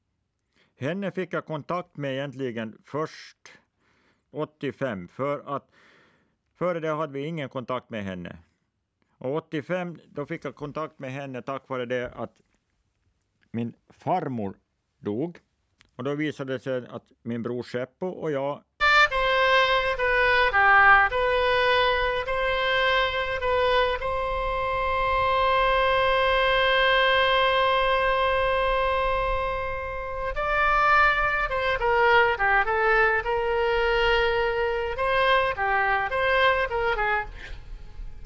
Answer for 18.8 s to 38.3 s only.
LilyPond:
\new Staff \with { instrumentName = "oboe" } { \time 4/4 \tempo 4 = 104 d''8 c''4. b'4 g'4 | b'2 c''2 | b'4 c''2.~ | c''1~ |
c''1 | d''2 c''8 ais'4 g'8 | a'4 ais'2. | c''4 g'4 c''4 ais'8 gis'8 | }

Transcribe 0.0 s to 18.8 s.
Henne fick jag kontakt med egentligen först 85, för att före det hade vi ingen kontakt med henne. Och 85 då fick jag kontakt med henne tack vare det att min farmor dog. Och då visade det sig att min bror Seppo och jag